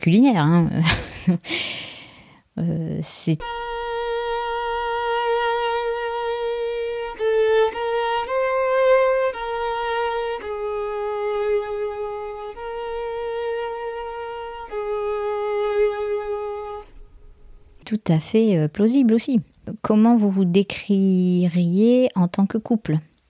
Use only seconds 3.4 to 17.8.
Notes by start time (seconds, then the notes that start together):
3.40 A#4
7.18 A4
7.73 A#4
8.27 C5
9.33 A#4
10.41 G#4
12.54 A#4
14.68 G#4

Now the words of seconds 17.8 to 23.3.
tout à fait plausible aussi. Comment vous vous décririez en tant que couple?